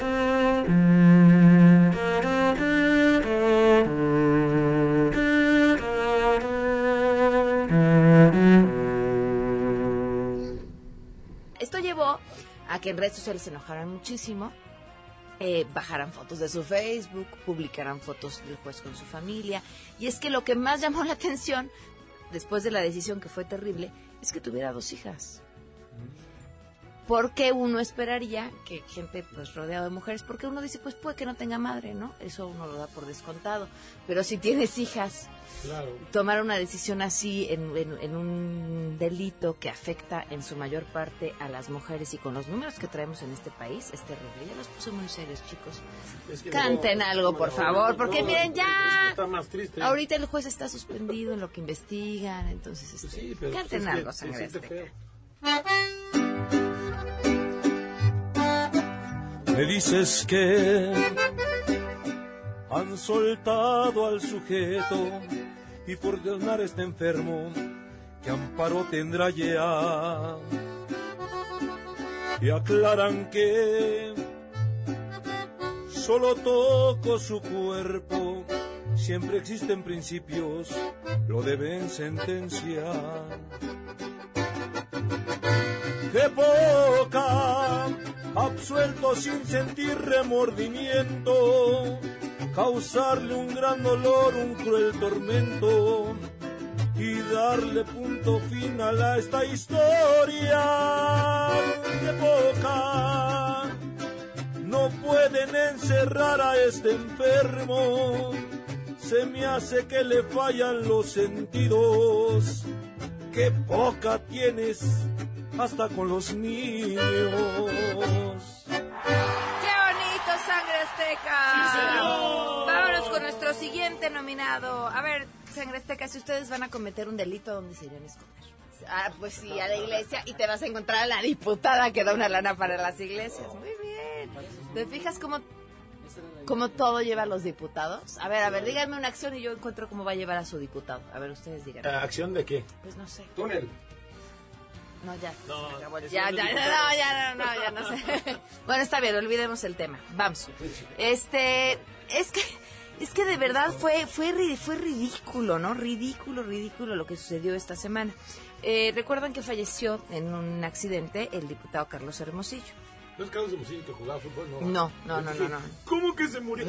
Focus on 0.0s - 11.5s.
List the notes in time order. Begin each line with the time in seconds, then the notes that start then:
0.00 C4
0.67 F3
1.92 A#3
2.22 C4
2.58 D4
3.24 A3
3.85 D3
5.14 D4
5.78 A#3
6.41 B3
7.69 E3
8.33 F#3
8.63 B2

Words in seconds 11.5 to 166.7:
Esto llevó a que en redes sociales se enojaran muchísimo, eh, bajaran fotos de su Facebook, publicaran fotos del juez con su familia. Y es que lo que más llamó la atención, después de la decisión que fue terrible, es que tuviera dos hijas. Porque uno esperaría que gente pues rodeado de mujeres, porque uno dice, pues puede que no tenga madre, ¿no? Eso uno lo da por descontado. Pero si tienes hijas, Claro. tomar una decisión así en, en- en un delito que afecta en su mayor parte a las mujeres y con los números que traemos en este país es terrible. Ya los puse muy serios, chicos. Es que Canten no, algo, no, por no, favor, porque miren, ya. Está más triste. Ahorita el juez está suspendido en lo que investigan, entonces este, Pues sí, pero canten es que algo, sangre. Me dices que han soltado al sujeto y por ganar está enfermo, que amparo tendrá ya. Y aclaran que solo toco su cuerpo, siempre existen principios, lo deben sentenciar. ¡Qué poca! Absuelto sin sentir remordimiento, causarle un gran dolor, un cruel tormento y darle punto final a esta historia. ¡Qué poca! No pueden encerrar a este enfermo, se me hace que le fallan los sentidos. ¡Qué poca tienes! hasta con los niños. ¡Qué bonito, sangre azteca! Vámonos con nuestro siguiente nominado. A ver, sangre azteca, si ustedes van a cometer un delito, ¿dónde se irían a esconder? Ah, pues sí, a la iglesia y te vas a encontrar a la diputada que da una lana para las iglesias. Muy bien. ¿Te fijas cómo ¿Cómo todo lleva a los diputados? A ver, a ver, díganme una acción y yo encuentro cómo va a llevar a su diputado. A ver, ustedes digan. Eh, ¿Acción de qué? Pues no sé. Túnel. No, ya. No, se acabó. es ya, ya, diputado. no, ya, no, no, ya no sé. bueno, está bien, olvidemos el tema. Vamos. Este, es que, es que de verdad fue, fue, fue ridículo, ¿no? Ridículo, ridículo lo que sucedió esta semana. Eh, Recuerdan que falleció en un accidente el diputado Carlos Hermosillo. ¿No es Carlos de que jugaba fútbol? No, No, no, no, no, no. ¿Cómo que se murió?